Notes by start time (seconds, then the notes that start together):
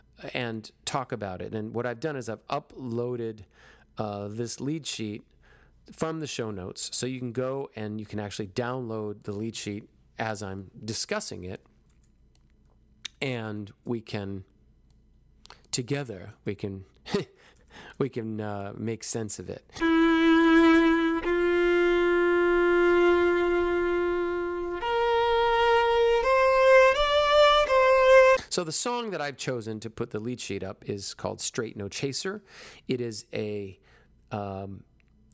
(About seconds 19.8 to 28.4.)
19.80 E4
21.24 F4
24.80 A#4
26.23 C5
26.94 D5
27.67 C5